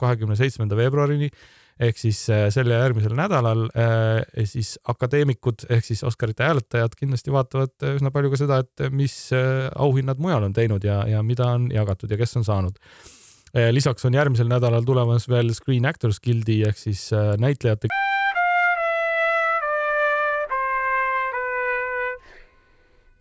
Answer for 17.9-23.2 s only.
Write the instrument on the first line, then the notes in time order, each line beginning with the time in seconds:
trumpet
17.90 G5
18.34 F5
18.76 E5
19.61 D5
20.49 C5
21.32 B4